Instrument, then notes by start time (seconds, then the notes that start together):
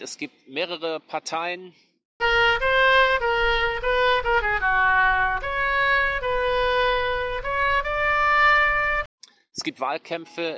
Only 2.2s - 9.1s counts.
oboe
2.20 A#4
2.60 C5
3.20 A#4
3.82 B4
4.24 A#4
4.41 G#4
4.60 F#4
5.41 C#5
6.21 B4
7.43 C#5
7.83 D5